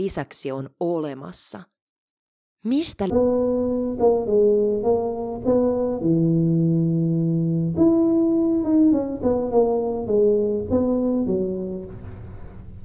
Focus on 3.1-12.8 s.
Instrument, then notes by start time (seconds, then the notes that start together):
tuba
3.10 B3
3.99 A#3
4.26 G#3
4.83 A#3
5.45 B3
6.00 E3
7.76 E4
8.63 D#4
8.91 C#4
9.22 B3
9.51 A#3
10.06 G#3
10.70 B3
11.26 F#3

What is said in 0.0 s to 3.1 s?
lisäksi on olemassa? Mistä